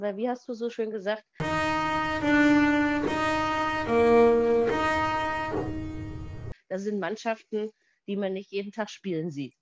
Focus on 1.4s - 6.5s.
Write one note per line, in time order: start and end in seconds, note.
1.40 2.21 D#4
2.21 3.03 D4
3.07 3.87 D#4
3.87 4.69 A#3
4.69 5.51 D#4